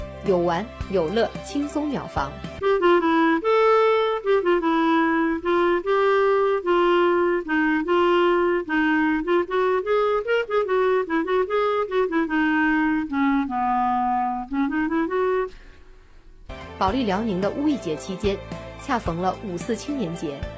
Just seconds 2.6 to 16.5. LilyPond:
\new Staff \with { instrumentName = "clarinet" } { \time 4/4 \tempo 4 = 149 g'8 f'8 e'4 a'2 | g'8 f'8 e'2 f'4 | g'2 f'2 | dis'4 f'2 dis'4~ |
dis'8 f'8 fis'4 gis'4 ais'8 gis'8 | fis'4 e'8 fis'8 gis'4 fis'8 e'8 | dis'2 cis'4 b4~ | b4. cis'8 dis'8 e'8 fis'4 | }